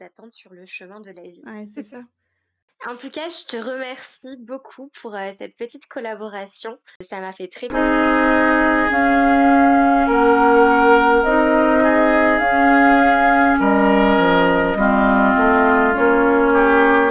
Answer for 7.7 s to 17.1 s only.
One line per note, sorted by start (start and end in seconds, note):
7.70 8.88 C4
7.70 8.88 D#4
7.70 10.06 G#4
7.70 8.91 D#5
8.89 11.25 C#4
8.89 10.08 C#4
8.89 10.09 F5
10.06 11.23 A#3
10.06 11.83 A#4
10.06 11.23 F#5
11.23 12.39 C4
11.23 12.43 D#4
11.23 12.38 D#5
11.83 13.59 G#4
12.38 13.57 C#4
12.38 14.77 C#4
12.38 13.56 F5
13.59 14.18 G3
13.59 14.77 A#4
13.59 15.95 D#5
14.18 14.75 F3
14.75 15.34 G3
14.75 15.93 C4
14.75 16.53 F4
15.36 15.95 A3
15.93 17.10 A#3
15.93 17.10 C#4
15.93 17.10 C#5
16.53 17.10 G4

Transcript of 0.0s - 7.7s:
attendent sur le chemin de la vie. Ouais, c'est ça. En tout cas, je te remercie beaucoup pour euh, cette petite collaboration. Ça m'a fait très